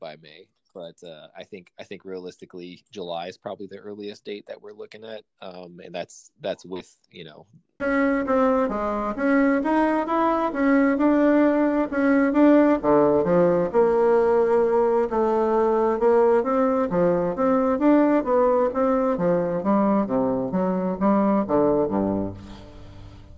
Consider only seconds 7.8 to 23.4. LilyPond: \new Staff \with { instrumentName = "bassoon" } { \time 4/4 \tempo 4 = 132 cis'4 c'4 gis4 cis'4 | dis'4 e'4 cis'4 d'4~ | d'4 cis'4 d'4 d4 | f4 ais2. |
a2 ais4 c'4 | f4 c'4 d'4 b4 | c'4 f4 g4 c4 | fis4 g4 d4 g,4 | }